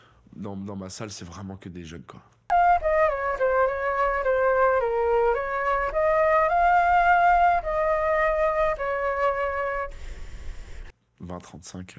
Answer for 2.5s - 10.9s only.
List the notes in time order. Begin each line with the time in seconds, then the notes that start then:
2.50 F5
2.81 D#5
3.08 C#5
3.39 C5
3.67 C#5
4.24 C5
4.80 A#4
5.34 C#5
5.92 D#5
6.48 F5
7.62 D#5
8.77 C#5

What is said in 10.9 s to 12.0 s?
20, 35.